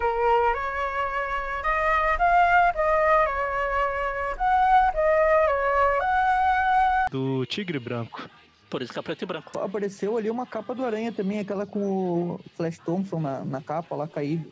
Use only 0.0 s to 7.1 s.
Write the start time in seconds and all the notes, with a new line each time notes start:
0.00 A#4
0.54 C#5
1.63 D#5
2.18 F5
2.74 D#5
3.26 C#5
4.37 F#5
4.93 D#5
5.47 C#5
6.00 F#5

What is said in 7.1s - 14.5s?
do Tigre Branco. Por isso que é preto e branco. Apareceu ali uma capa do Aranha também, aquela com o Flash Thompson na, na capa lá caído.